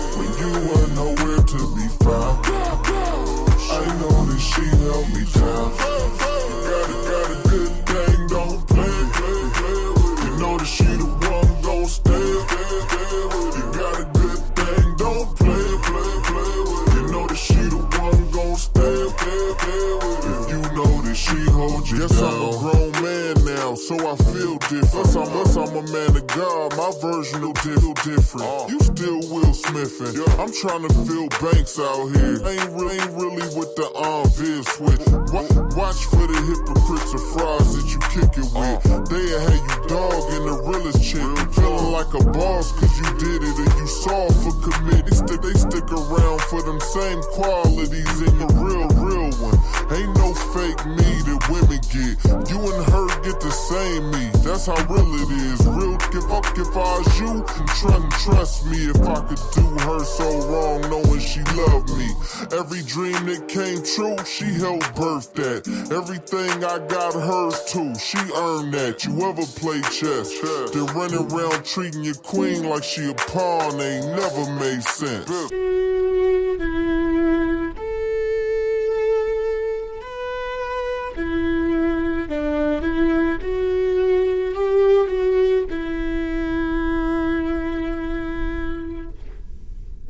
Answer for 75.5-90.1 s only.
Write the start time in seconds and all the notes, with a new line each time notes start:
75.50 F#4
76.59 E4
77.76 A4
80.01 B4
81.15 E4
82.28 D4
82.81 E4
83.41 F#4
84.54 G4
85.07 F#4
85.70 E4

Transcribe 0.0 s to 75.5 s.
when you were nowhere to be found. Know that she held me down. You got a, got a good thing, don't play, play, play with. You know that she the one gon' stay, stay, stay with it. You got a good thing, don't play, play, play with. You know that she the one gon' stay, stay, stay with it. If you know that she hold you yes, down. I'm a grown now, so I feel different. Plus I'm, plus I'm a man of God, my version will feel different. Uh. You still Will Smithin'. I'm trying to fill banks out here. Ain't, re- ain't really with the on Viv switch. Wa- Watch for the hypocrites or frauds that you kick it with. Uh. They had you dog in the realest chick. You feeling like a boss cause you did it and you saw for commit. They stick, they stick around for them same qualities in the real, real one. Ain't no fake me that women get. You and her get the same me. That's how real it is. Real give up if I was you. And trust me if I could do her so wrong, knowing she loved me. Every dream that came true, she helped birth that. Everything I got hers too. She earned that. You ever play chess? Then running around treating your queen like she a pawn ain't never made sense.